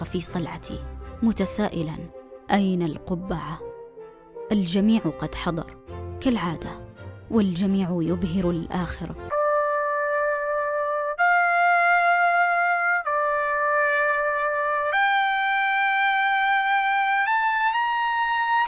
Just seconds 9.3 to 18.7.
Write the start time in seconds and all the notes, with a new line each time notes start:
9.30 D5
11.17 F5
13.05 D5
14.92 G5
17.26 A5
17.73 A#5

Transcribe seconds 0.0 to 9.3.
في صلعتي متسائلا. أين القبعة؟ الجميع قد حضر. كالعادة. والجميع يبهر الآخر.